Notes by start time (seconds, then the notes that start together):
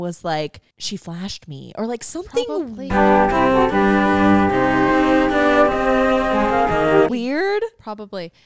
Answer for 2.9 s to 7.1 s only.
2.90 G3 B3 D4 G4
3.29 C3 C4 E4
3.51 F#4 A4
3.69 G3 D4 G4 B4
4.12 G2
4.48 C3 D#4 C5
4.91 C4
5.29 B3 D4 D5
5.66 C4 D#5
5.74 C4
6.29 G#3 G#4
6.49 A#3 F5
6.69 D#3 A#3 D#5
6.87 G4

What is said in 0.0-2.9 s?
was like, she flashed me, or like something Probably.